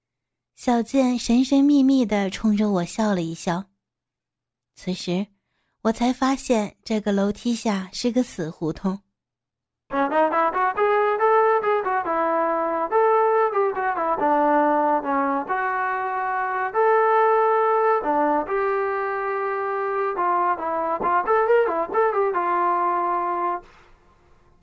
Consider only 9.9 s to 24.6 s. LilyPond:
\new Staff \with { instrumentName = "trombone" } { \time 4/4 \tempo 4 = 140 cis'8 dis'8 e'8 fis'8 gis'4 a'4 | gis'8 fis'8 e'2 a'4~ | a'8 g'8 fis'8 e'8 d'2 | cis'4 fis'2. |
a'2. d'4 | g'1 | f'4 e'4 f'8 a'8 ais'8 e'8 | a'8 g'8 f'2. | }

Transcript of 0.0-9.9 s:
小健神神秘秘的冲着我笑了一笑。此时，我才发现这个楼梯下是个死胡同。